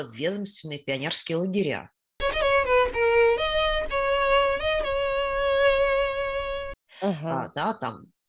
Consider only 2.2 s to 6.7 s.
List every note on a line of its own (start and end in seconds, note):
2.20 2.32 C#5
2.33 2.41 D#5
2.41 2.65 C#5
2.65 2.89 B4
2.94 3.37 A#4
3.37 3.85 D#5
3.90 4.60 C#5
4.60 4.83 D#5
4.83 6.74 C#5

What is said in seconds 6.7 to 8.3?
Uh-huh. А, да, там